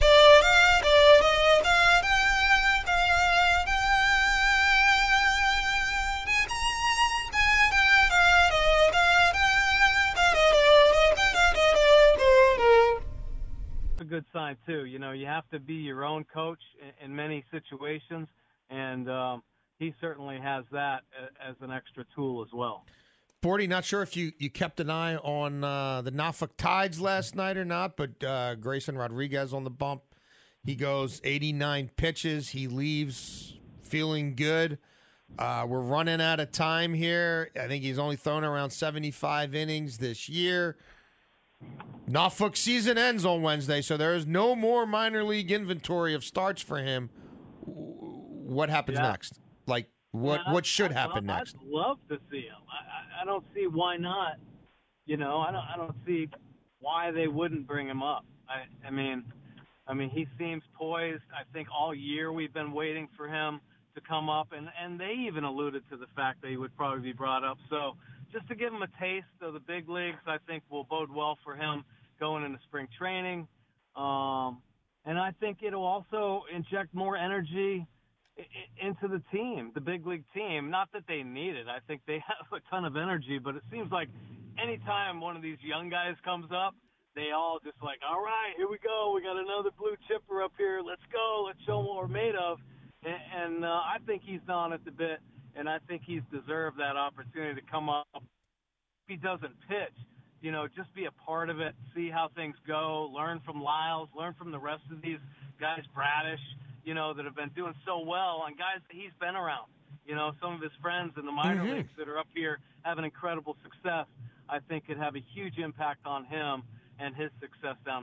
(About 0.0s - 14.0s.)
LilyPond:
\new Staff \with { instrumentName = "violin" } { \time 4/4 \tempo 4 = 148 d''4 f''4 d''4 dis''4 | f''4 g''2 f''4~ | f''4 g''2.~ | g''2.~ g''8 gis''8 |
ais''2 gis''4 g''4 | f''4 dis''4 f''4 g''4~ | g''4 f''8 dis''8 d''4 dis''8 g''8 | f''8 dis''8 d''4 c''4 ais'4 | }